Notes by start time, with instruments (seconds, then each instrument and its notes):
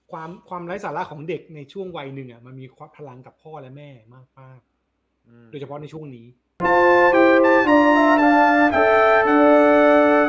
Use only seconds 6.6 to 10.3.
6.60 trombone F4, tuba F4, horn C5, trumpet A5
7.12 tuba E4, trombone G4, trumpet G5
7.43 trumpet A5
7.64 tuba D4, trombone F4, horn D5, trumpet A#5
7.95 horn E5
8.17 trombone D4, horn F5, trumpet A5
8.71 tuba C#4, trombone A4, horn E5, trumpet G5
9.25 tuba D4, horn D5, trumpet F#5